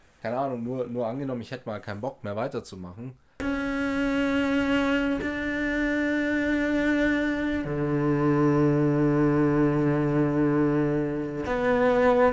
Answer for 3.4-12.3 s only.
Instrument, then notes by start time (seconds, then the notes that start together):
cello
3.40 C#4
5.21 D4
7.64 D3
11.46 B3